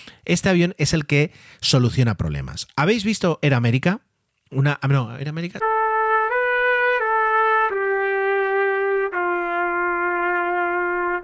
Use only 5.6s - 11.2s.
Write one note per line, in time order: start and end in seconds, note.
5.60 6.30 A4
6.30 7.00 B4
7.00 7.70 A4
7.70 9.12 G4
9.12 11.23 F4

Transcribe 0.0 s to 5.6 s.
este avión es el que soluciona problemas. ¿Habéis visto Air America? Una, ah, no, ¿Era América?